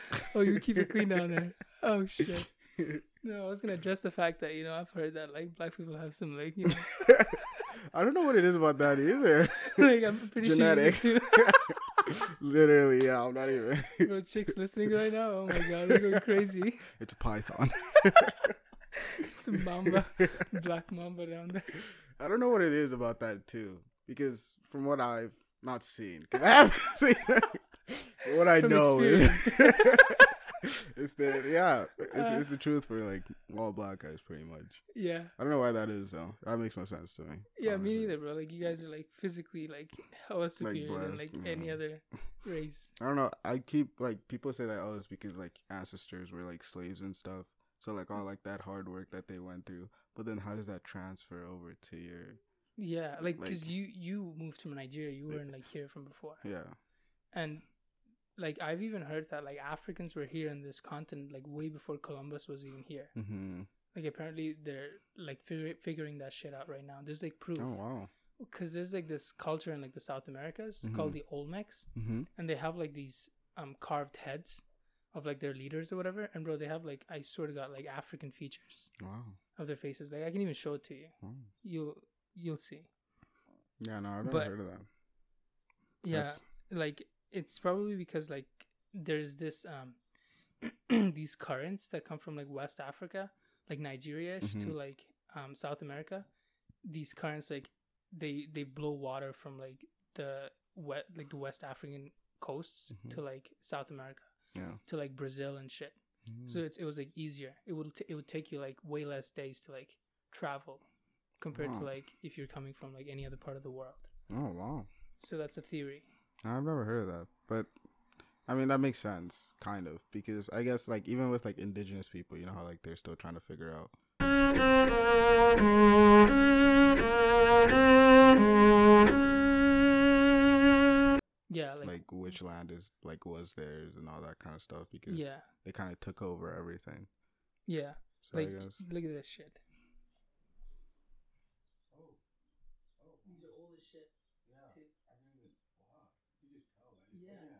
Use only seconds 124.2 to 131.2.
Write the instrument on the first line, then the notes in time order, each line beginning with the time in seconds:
cello
124.20 C#4
124.57 C4
124.88 A#3
125.59 G#3
126.27 C#4
126.99 A#3
127.70 C4
128.37 G#3
129.10 C#4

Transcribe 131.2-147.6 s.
Yeah, like, like, which land is like was theirs and all that kind of stuff because yeah, they kind of took over everything. yeah. So like I guess look at this shit. These are old as shit. yeah, too. I didn't even wow, you just tell by Yeah,